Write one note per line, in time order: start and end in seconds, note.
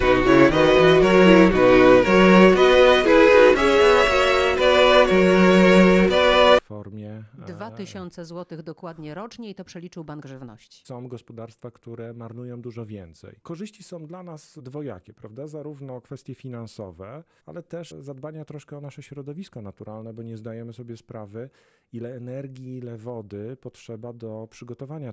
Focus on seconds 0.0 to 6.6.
0.00 0.26 B2
0.00 0.25 D#4
0.00 0.50 F#4
0.00 0.21 B4
0.25 0.49 C#3
0.25 0.51 E4
0.25 0.51 C#5
0.49 0.75 D#3
0.49 1.25 F#4
0.49 1.00 B4
0.49 1.01 D#5
0.79 1.01 E3
1.00 1.52 F#3
1.00 1.49 A#4
1.00 1.52 C#5
1.25 1.50 E4
1.49 2.03 B2
1.49 2.03 D#4
1.49 2.00 F#4
1.49 2.04 B4
2.00 2.51 A#4
2.00 2.55 C#5
2.07 2.54 F#3
2.07 3.04 F#4
2.54 3.04 B3
2.54 3.03 B4
2.54 3.06 D#5
3.03 3.30 E4
3.03 3.54 G#4
3.03 3.55 B4
3.30 3.54 D#4
3.30 3.56 F#4
3.54 3.79 C#4
3.54 4.07 G#4
3.54 4.56 C#5
3.54 4.57 E5
3.81 4.06 B3
4.06 4.57 A#3
4.06 6.59 F#4
4.56 5.09 B3
4.56 5.06 B4
4.56 5.05 D5
5.05 6.08 F#3
5.05 6.10 A#4
5.05 6.07 C#5
6.08 6.59 B3
6.08 6.59 B4
6.08 6.59 D5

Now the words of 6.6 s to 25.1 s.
w formie... E, Dwa tysiące złotych dokładnie rocznie i to przeliczył Bank Żywności. Są gospodarstwa, które marnują dużo więcej. Korzyści korzyści są dla nas dwojakie, prawda? Zarówno kwestie finansowe, ale też zadbania troszkę o nasze środowisko naturalne, bo nie zdajemy sobie sprawy, ile energii, ile wody potrzeba do przygotowania